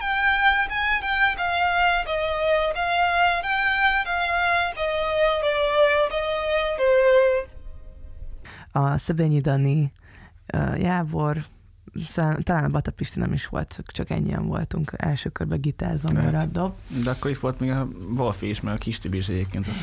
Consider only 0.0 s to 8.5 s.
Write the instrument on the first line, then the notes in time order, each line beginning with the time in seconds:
violin
0.00 G5
0.69 G#5
1.01 G5
1.37 F5
2.06 D#5
2.75 F5
3.43 G5
4.05 F5
4.76 D#5
5.42 D5
6.10 D#5
6.78 C5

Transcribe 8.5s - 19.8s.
a Szebényi Dani, Jávor, talán a Bata Pisti nem is volt, csak ennyien voltunk első körben Lehet. dob. De akkor itt volt még a Wolfi is, meg a kis Tibi is egyébként azt